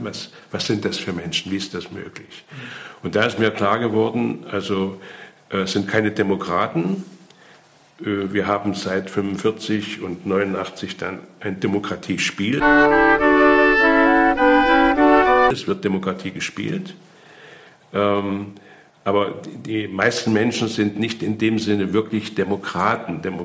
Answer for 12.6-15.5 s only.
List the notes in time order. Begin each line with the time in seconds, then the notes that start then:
12.60 D3 D4 F#4 A4
12.88 E4 G4
13.17 D4 F#4 A4 D5
13.77 C#4 E4 E5
14.05 F#5
14.35 B3 D4 B4 G5
14.64 C#4 E4
14.94 D4 F#4 A4 F#5
15.25 B3 D5